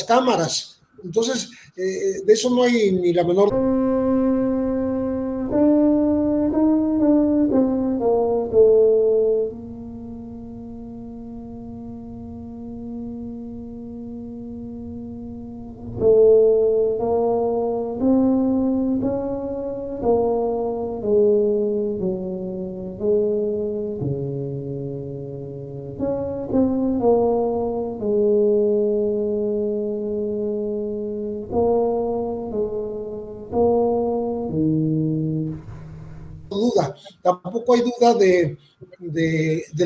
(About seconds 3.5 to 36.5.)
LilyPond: \new Staff \with { instrumentName = "tuba" } { \time 4/4 \tempo 4 = 60 c'2 d'4 dis'8 d'8 | c'8 ais8 a4 ais2~ | ais1~ | ais8 a4 ais4 c'4 cis'8~ |
cis'8 ais4 gis4 fis4 gis8~ | gis8 cis2 cis'8 c'8 ais8~ | ais8 gis2.~ gis8 | ais4 gis4 ais4 dis4 | }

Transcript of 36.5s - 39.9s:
duda. Tampoco hay duda de, de,